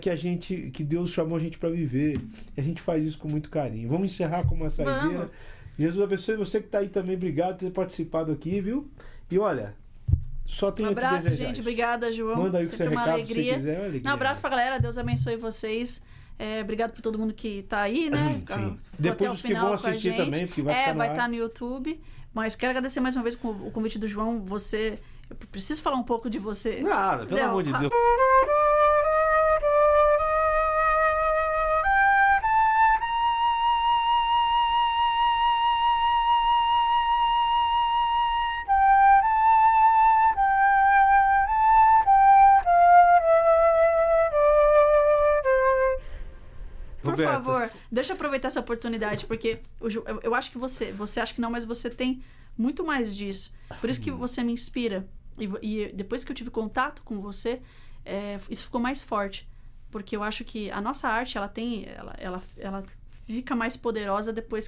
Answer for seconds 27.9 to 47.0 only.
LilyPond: \new Staff \with { instrumentName = "flute" } { \time 4/4 \tempo 4 = 106 ais'8 c''8 d''4 dis''4 d''4 | dis''2. g''4 | a''4 ais''2.~ | ais''1~ |
ais''2. g''4 | a''2 g''2 | a''4 g''4 f''4 e''4~ | e''4 d''2 c''4 | }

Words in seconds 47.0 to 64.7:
por Roberta. favor, deixa eu aproveitar essa oportunidade, porque eu, eu acho que você, você acha que não, mas você tem muito mais disso. Por isso que você me inspira. E, e depois que eu tive contato com você, é, isso ficou mais forte. Porque eu acho que a nossa arte, ela tem. Ela, ela, ela fica mais poderosa depois